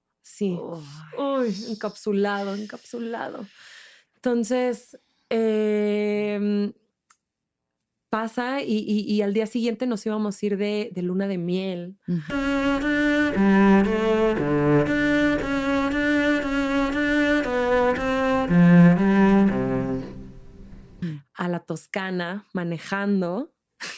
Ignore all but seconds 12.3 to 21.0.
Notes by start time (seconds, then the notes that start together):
12.30 C#4
12.81 D4
13.35 G3
13.85 A3
14.38 D3
14.86 D4
15.41 C#4
15.92 D4
16.42 C#4
16.92 D4
17.44 B3
17.96 C4
18.48 F3
18.97 G3
19.50 C3